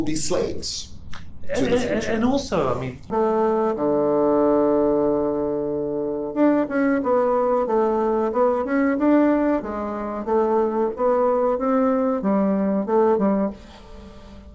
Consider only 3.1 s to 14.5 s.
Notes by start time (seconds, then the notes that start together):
3.10 A3
3.76 D3
6.33 D4
6.68 C#4
7.02 B3
7.66 A3
8.32 B3
8.64 C#4
8.98 D4
9.62 G#3
10.25 A3
10.96 B3
11.58 C4
12.22 G3
12.85 A3
13.17 G3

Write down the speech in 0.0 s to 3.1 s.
be slaves. And, and, and, also, I mean,